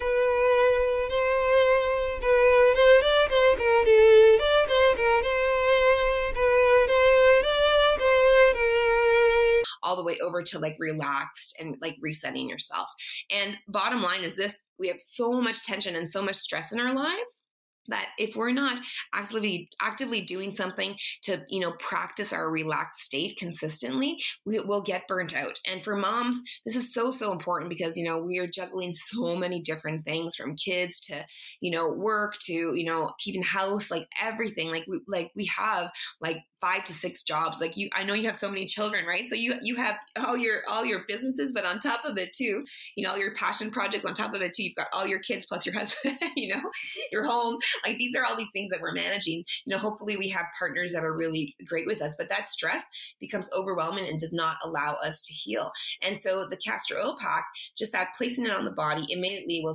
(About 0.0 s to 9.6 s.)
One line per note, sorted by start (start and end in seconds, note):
0.00 1.09 B4
1.09 2.19 C5
2.21 2.74 B4
2.74 3.01 C5
3.01 3.29 D5
3.29 3.57 C5
3.58 3.85 A#4
3.85 4.39 A4
4.39 4.66 D5
4.68 4.95 C5
4.96 5.22 A#4
5.22 6.32 C5
6.35 6.87 B4
6.87 7.42 C5
7.42 7.97 D5
7.99 8.53 C5
8.53 9.63 A#4